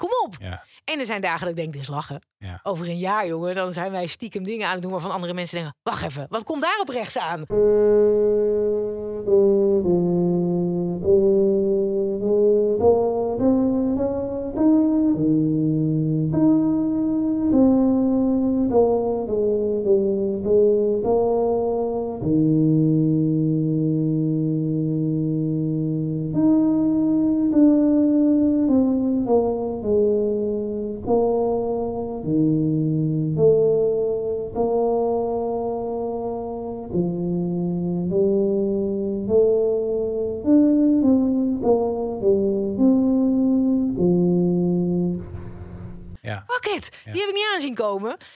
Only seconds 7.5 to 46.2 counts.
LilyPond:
\new Staff \with { instrumentName = "tuba" } { \time 4/4 \tempo 4 = 51 gis4. g8 f4 g4 | gis8 ais8 c'8 cis'8 dis'8 dis4 dis'8~ | dis'8 c'4 ais8 gis8 g8 gis8 ais8~ | ais8 dis2.~ dis8 |
dis'4 d'4 c'8 ais8 gis4 | ais4 dis4 a4 ais4~ | ais4 f4 g4 a4 | d'8 c'8 ais8 g8 c'4 f4 | }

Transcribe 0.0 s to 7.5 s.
Kom op. Ja. En er zijn dagen dat ik denk, dit is lachen. Ja. Over een jaar, jongen, dan zijn wij stiekem dingen aan het doen... waarvan andere mensen denken, wacht even, wat komt daar op rechts aan?